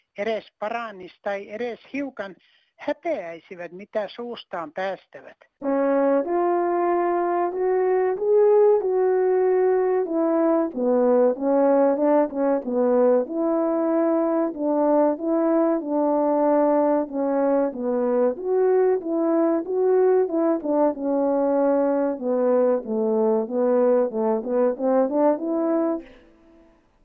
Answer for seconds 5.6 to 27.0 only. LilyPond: \new Staff \with { instrumentName = "horn" } { \time 4/4 \tempo 4 = 94 cis'4 f'2 fis'4 | gis'4 fis'2 e'4 | b4 cis'4 d'8 cis'8 b4 | e'2 d'4 e'4 |
d'2 cis'4 b4 | fis'4 e'4 fis'4 e'8 d'8 | cis'2 b4 a4 | b4 a8 b8 c'8 d'8 e'4 | }